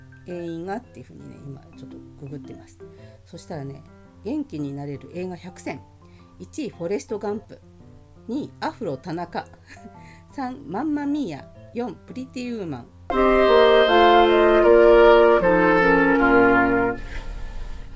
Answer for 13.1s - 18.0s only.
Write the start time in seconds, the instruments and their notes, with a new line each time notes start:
13.10 bassoon C4, clarinet G4, oboe C5, flute D#5
13.47 bassoon A#3
13.86 bassoon A3, clarinet F4, flute F5
14.28 flute D#5
14.63 bassoon A#3, oboe A#4, flute D5
15.39 bassoon F3, clarinet D#4, oboe A4, flute C5
15.79 clarinet C#4, flute A#4
16.18 bassoon A#2, oboe F4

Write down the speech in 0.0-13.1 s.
映画っていうふうにね今ちょっとググってます。そしたらね 元気になれる映画100選。1位フォレスト・ガンプ。2位アフロ・田中。3マンマミーヤ。4プリティ・ウーマン。